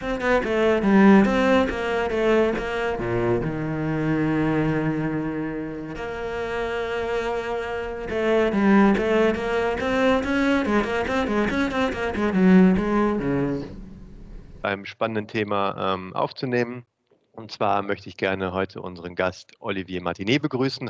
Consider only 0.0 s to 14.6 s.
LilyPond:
\new Staff \with { instrumentName = "cello" } { \time 4/4 \tempo 4 = 141 c'8 b8 a4 g4 c'4 | ais4 a4 ais4 ais,4 | dis1~ | dis2 ais2~ |
ais2. a4 | g4 a4 ais4 c'4 | cis'4 gis8 ais8 c'8 gis8 cis'8 c'8 | ais8 gis8 fis4 gis4 cis4 | }